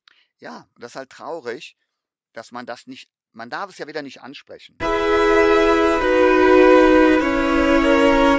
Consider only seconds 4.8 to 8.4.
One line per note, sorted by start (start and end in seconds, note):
4.80 5.99 E4
4.80 6.00 G#4
4.80 7.81 B4
4.80 6.01 E5
6.00 7.20 D#4
6.00 7.20 F#4
6.00 7.20 B4
7.20 8.38 C#4
7.20 8.38 E4
7.20 8.38 C#5
7.81 8.38 A#4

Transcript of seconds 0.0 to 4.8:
Ja, das ist halt traurig, dass man das nicht, man darf es ja wieder nicht ansprechen.